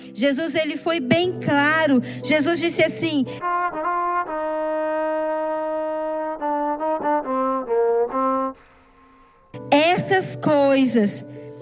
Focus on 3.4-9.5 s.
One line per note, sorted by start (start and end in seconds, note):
3.40 3.72 F4
3.73 3.83 D#4
3.83 4.26 F4
4.26 6.39 D#4
6.39 6.79 D4
6.79 7.00 D#4
7.02 7.23 D4
7.23 7.65 C4
7.65 8.08 A#3
8.11 8.54 C4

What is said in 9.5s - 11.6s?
essa essas coisas.